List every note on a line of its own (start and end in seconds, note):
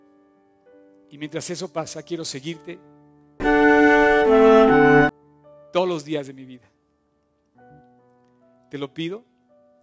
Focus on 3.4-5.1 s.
3.40 4.24 D4
3.40 4.25 D4
3.40 5.09 A4
3.40 4.27 F#5
4.24 4.68 A3
4.24 5.09 C4
4.24 4.67 E5
4.67 5.09 D3
4.67 5.09 F#5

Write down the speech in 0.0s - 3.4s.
Y mientras eso pasa, quiero seguirte